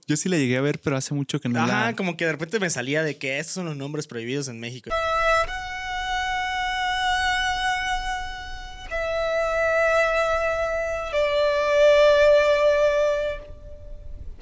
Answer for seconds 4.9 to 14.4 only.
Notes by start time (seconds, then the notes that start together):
4.90 E5
5.47 F#5
8.90 E5
11.12 D5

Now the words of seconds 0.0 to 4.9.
Yo sí la llegué a ver, pero hace mucho que no Ajá, la... como que de repente me salía de que estos son los nombres prohibidos en México.